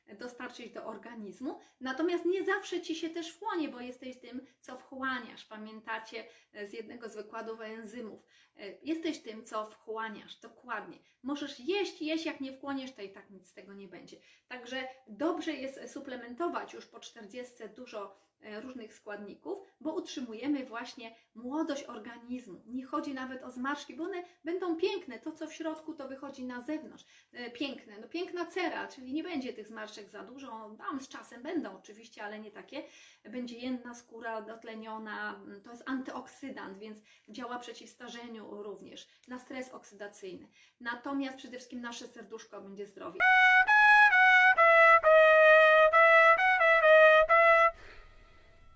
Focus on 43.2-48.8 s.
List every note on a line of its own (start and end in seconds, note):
43.20 43.65 F#5
43.67 44.10 G#5
44.10 44.55 F#5
44.56 45.01 E5
45.03 45.91 D#5
45.91 46.37 E5
46.37 46.59 F#5
46.59 46.81 E5
46.81 47.26 D#5
47.28 47.74 E5